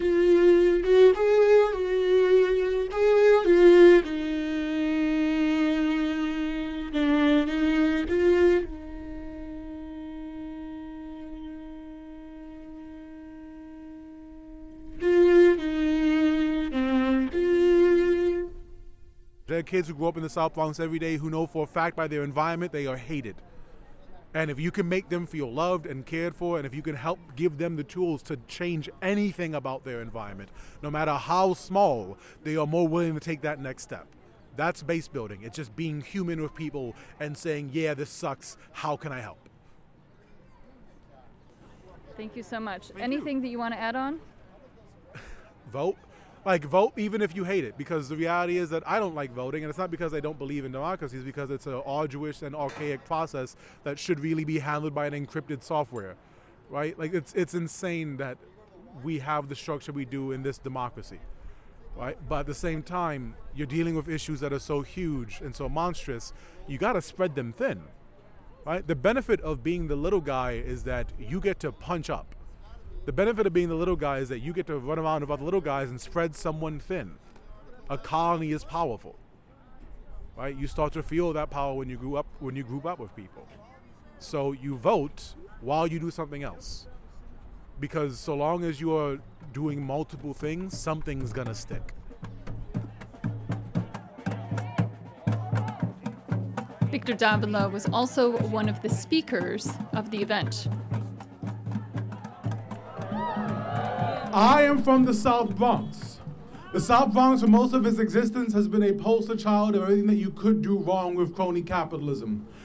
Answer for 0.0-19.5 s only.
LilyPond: \new Staff \with { instrumentName = "viola" } { \time 4/4 \tempo 4 = 104 f'4. fis'8 gis'4 fis'4~ | fis'4 gis'4 f'4 dis'4~ | dis'1 | d'4 dis'4 f'4 dis'4~ |
dis'1~ | dis'1~ | dis'2 f'4 dis'4~ | dis'4 c'4 f'2 | }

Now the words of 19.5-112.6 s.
There are kids who grow up in the South Bronx every day who know for a fact by their environment they are hated. And if you can make them feel loved and cared for, and if you can help give them the tools to change anything about their environment, no matter how small, they are more willing to take that next step. That's base building. It's just being human with people and saying, yeah, this sucks. How can I help? Thank you so much. Thank Anything you. that you want to add on? Vote like vote even if you hate it. Because the reality is that I don't like voting and it's not because I don't believe in democracy it's because it's an arduous and archaic process that should really be handled by an encrypted software right? Like it's it's insane that we have the structure we do in this democracy right? But at the same time you're dealing with issues that are so huge and so monstrous you got to spread them thin right? The benefit of being the little guy is that you get to punch up the benefit of being the little guy is that you get to run around with other little guys and spread someone thin. A colony is powerful. Right? You start to feel that power when you grew up when you group up with people. So you vote while you do something else. Because so long as you are doing multiple things, something's gonna stick. Victor Davila was also one of the speakers of the event. I am from the South Bronx. The South Bronx, for most of its existence, has been a poster child of everything that you could do wrong with crony capitalism.